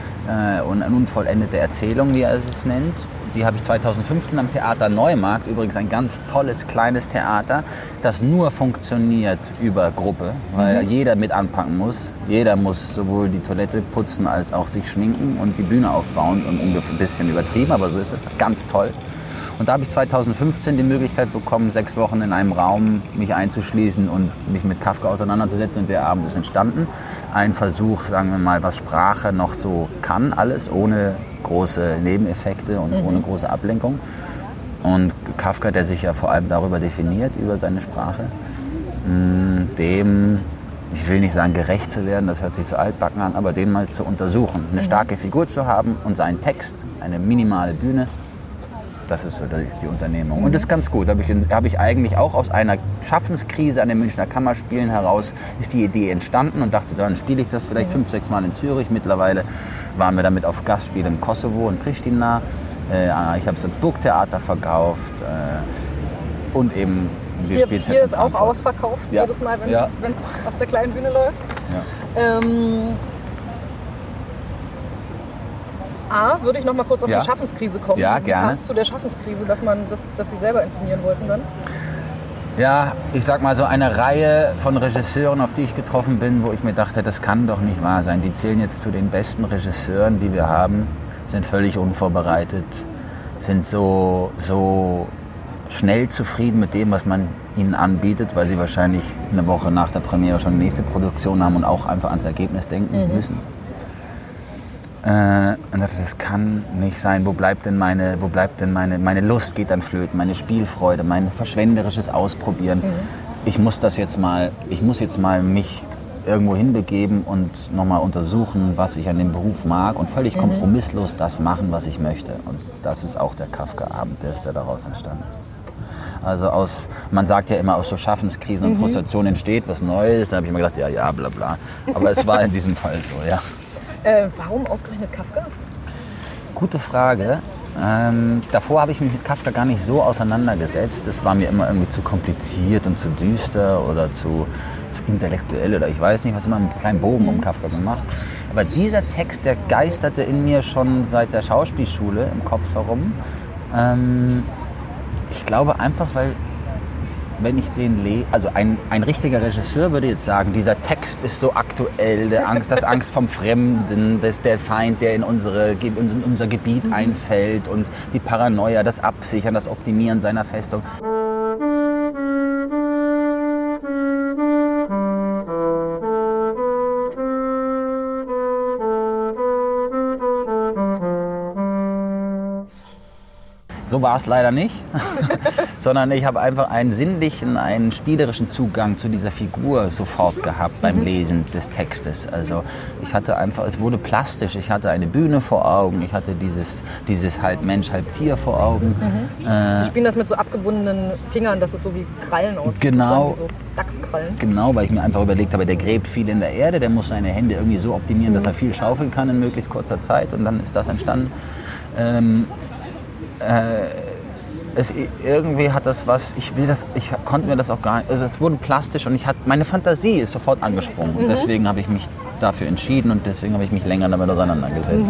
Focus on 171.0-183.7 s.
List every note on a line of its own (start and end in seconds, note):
171.00 171.56 A3
171.58 172.12 D4
172.12 172.68 C#4
172.68 173.79 D4
173.82 174.35 C#4
174.35 174.88 D4
174.88 175.43 G3
175.45 176.00 E3
176.00 176.54 A3
176.54 177.09 B3
177.15 178.26 C4
178.26 178.78 B3
178.78 179.33 A3
179.35 179.89 B3
179.89 180.17 C4
180.18 180.44 B3
180.44 180.72 A3
180.74 180.98 G3
180.98 181.54 F3
181.54 182.65 G3